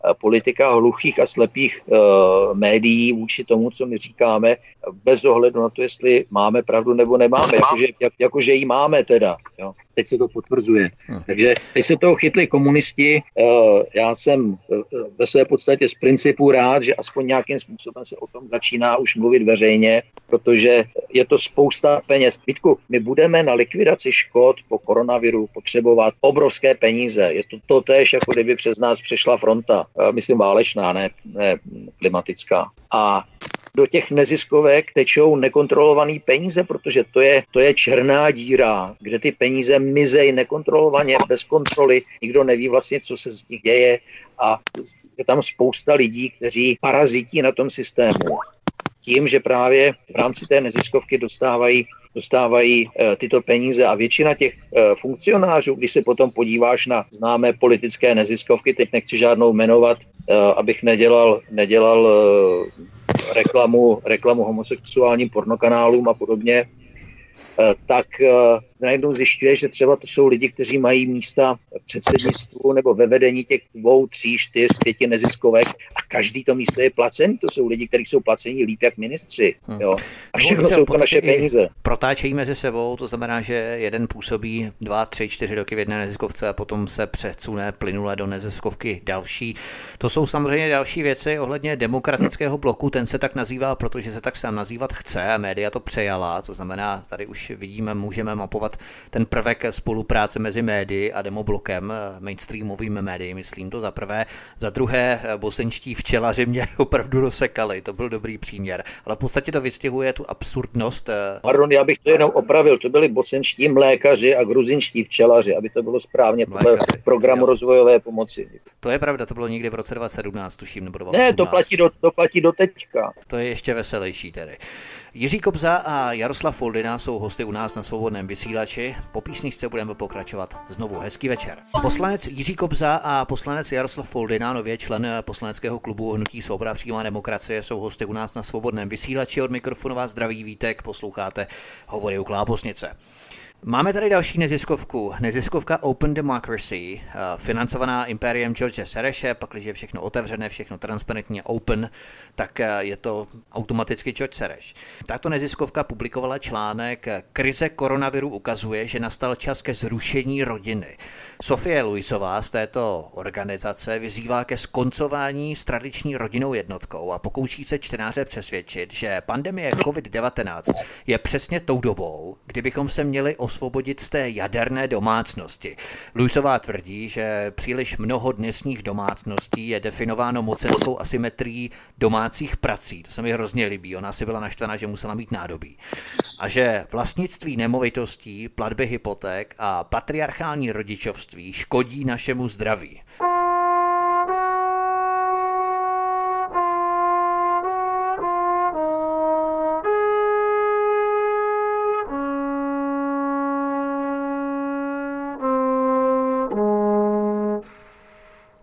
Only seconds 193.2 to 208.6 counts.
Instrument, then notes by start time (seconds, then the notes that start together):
trombone
193.20 F4
194.27 F#4
196.53 F4
197.63 F#4
198.20 F4
198.73 D#4
199.83 G#4
202.08 C#4
205.39 C4
206.51 G#3